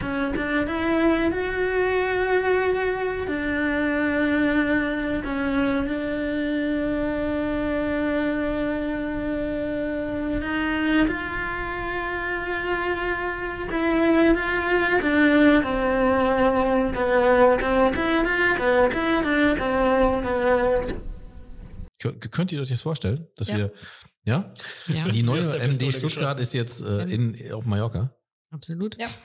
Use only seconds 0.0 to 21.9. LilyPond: \new Staff \with { instrumentName = "cello" } { \time 4/4 \tempo 4 = 92 cis'8 d'8 e'4 fis'2~ | fis'4 d'2. | cis'4 d'2.~ | d'1 |
dis'4 f'2.~ | f'4 e'4 f'4 d'4 | c'2 b4 c'8 e'8 | f'8 b8 e'8 d'8 c'4 b4 | }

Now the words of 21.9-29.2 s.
Kö- Könnt ihr euch das vorstellen, dass Ja. wir, ja? ja, Die neue MD Stuttgart ist jetzt äh, in, auf Mallorca. absolut. Ja.